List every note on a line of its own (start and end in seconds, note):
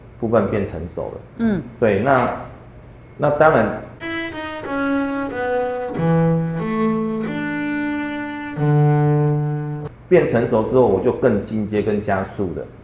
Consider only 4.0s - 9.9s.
4.00 4.31 E4
4.31 4.64 D#4
4.65 5.30 C#4
5.30 5.96 B3
5.97 6.59 E3
6.59 7.25 A3
7.27 8.56 D4
8.56 9.87 D3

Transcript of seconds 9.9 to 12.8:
变成熟之后，我就更进阶、更加速的